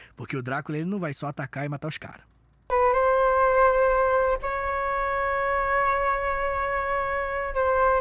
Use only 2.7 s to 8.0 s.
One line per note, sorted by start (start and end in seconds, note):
2.70 2.93 B4
2.93 4.38 C5
4.42 7.54 C#5
7.54 8.00 C5